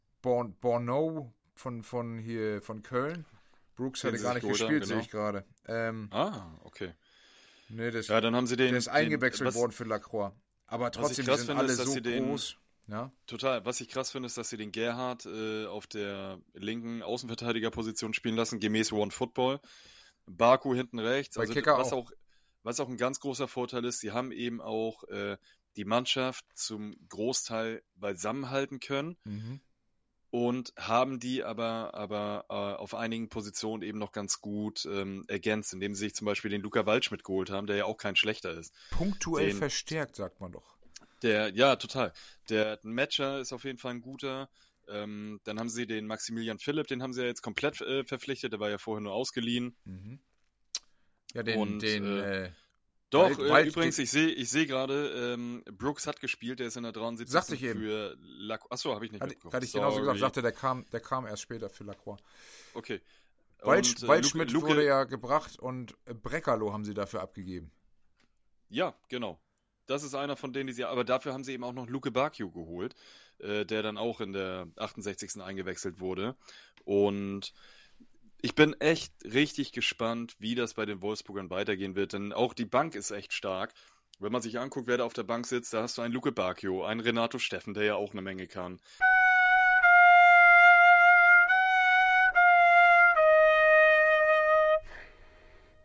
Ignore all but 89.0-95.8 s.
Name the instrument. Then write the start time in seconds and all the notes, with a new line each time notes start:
trumpet
89.00 F#5
89.81 F5
91.47 F#5
92.34 F5
93.15 D#5